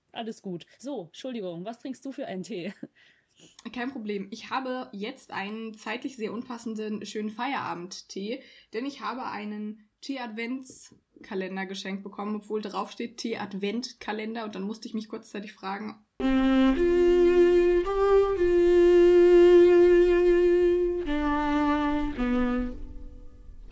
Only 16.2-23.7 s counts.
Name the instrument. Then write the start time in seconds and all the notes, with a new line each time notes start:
viola
16.20 C4
16.76 F4
17.84 G4
18.35 F4
21.05 D4
22.17 B3